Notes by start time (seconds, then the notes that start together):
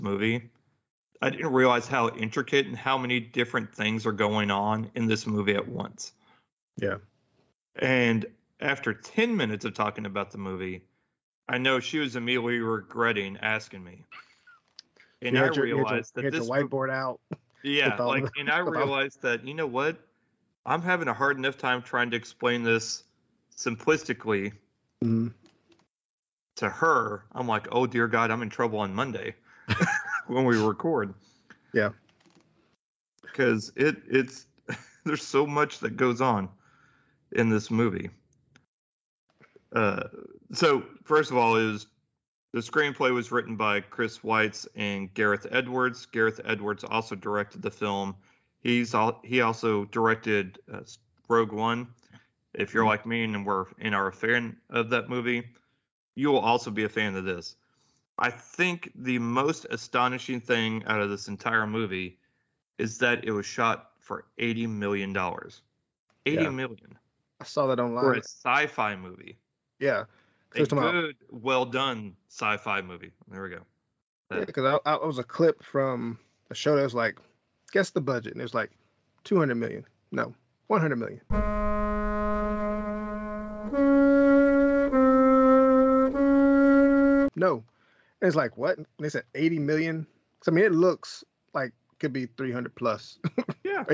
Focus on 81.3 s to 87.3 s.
81.31 G#3
83.71 C#4
84.90 C4
86.12 C#4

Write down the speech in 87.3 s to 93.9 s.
no, and it's like what? And they said eighty million. 'Cause, I mean, it looks like it could be three hundred plus, Yeah, or